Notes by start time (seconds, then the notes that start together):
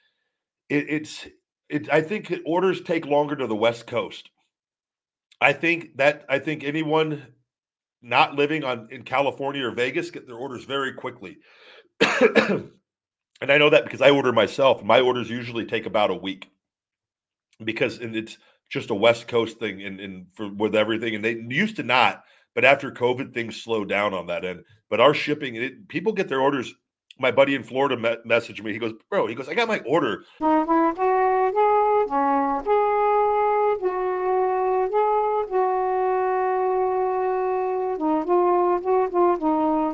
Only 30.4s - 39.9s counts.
30.40 D#4
30.65 E4
30.96 F#4
31.51 G#4
32.06 C#4
32.65 G#4
33.78 F#4
34.89 G#4
35.47 F#4
37.97 D#4
38.24 F4
38.80 F#4
39.09 F4
39.38 D#4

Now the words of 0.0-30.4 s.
it, it's it I think orders take longer to the West Coast. I think that I think anyone not living on in California or Vegas get their orders very quickly. and I know that because I order myself. My orders usually take about a week because it's just a West Coast thing and, and for with everything. And they used to not, but after COVID, things slowed down on that end. But our shipping, it, people get their orders. My buddy in Florida me- messaged me. He goes, "Bro," he goes, "I got my order."